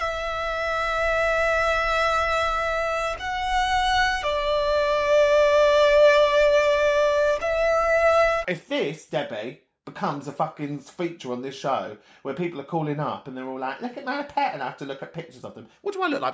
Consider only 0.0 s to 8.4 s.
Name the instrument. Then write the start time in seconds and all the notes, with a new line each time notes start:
violin
0.00 E5
3.19 F#5
4.23 D5
7.41 E5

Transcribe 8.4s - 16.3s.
If this, Debbie, becomes a fucking feature on this show where people are calling up and they're all like, look at my pet, and I have to look at pictures of them. What do I look like?